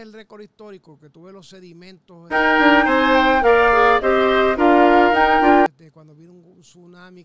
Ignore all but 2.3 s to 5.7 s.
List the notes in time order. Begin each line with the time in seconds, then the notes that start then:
2.30 D#4 A#4 G5
2.58 D4
2.85 C4 C5 G#5
3.15 G5
3.41 A#3 A#4 D5 F5
3.72 G#4
4.00 C4 G4 C5 D#5
4.56 D4 F4 A#4 F5
5.11 D#4 G5
5.41 D4 F4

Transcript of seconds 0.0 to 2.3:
el récord histórico, que tú ves los sedimentos,